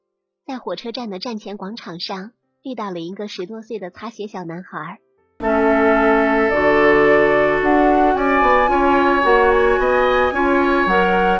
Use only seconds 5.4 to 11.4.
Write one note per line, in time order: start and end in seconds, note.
5.40 6.49 A3
5.40 6.51 C#4
5.40 8.15 A4
5.40 6.49 E5
6.49 7.61 D3
6.49 8.66 F#4
6.49 7.59 D5
7.61 8.14 D4
7.61 8.15 F#5
8.14 8.41 C#4
8.14 8.70 D5
8.14 9.24 G#5
8.41 8.68 B3
8.66 9.22 C#4
8.66 9.21 F4
8.66 9.79 C#5
9.22 9.78 A#3
9.22 10.31 F#4
9.22 9.51 F#5
9.51 10.87 G#5
9.78 10.31 B3
9.78 10.33 D#5
10.31 10.86 C#4
10.31 10.88 F4
10.31 11.39 C#5
10.86 11.39 F#3
10.86 11.39 A#4
10.86 11.39 F#5